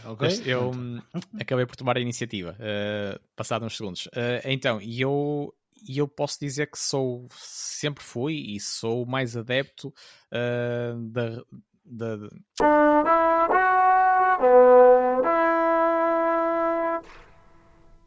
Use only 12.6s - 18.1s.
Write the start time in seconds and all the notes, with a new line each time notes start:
12.60 D4
13.05 E4
13.51 F#4
14.39 B3
15.23 E4